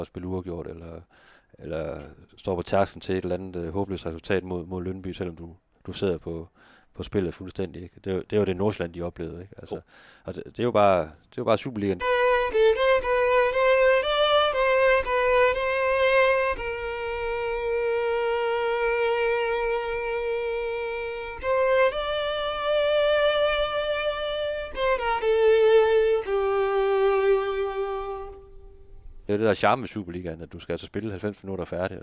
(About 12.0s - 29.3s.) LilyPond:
\new Staff \with { instrumentName = "violin" } { \time 4/4 \tempo 4 = 118 b'4 a'8 c''8 b'4 c''4 | d''4 c''4 b'4 c''4~ | c''4 ais'2.~ | ais'1~ |
ais'2~ ais'8 c''4 d''8~ | d''1~ | d''4 c''8 ais'8 a'2 | g'1 | }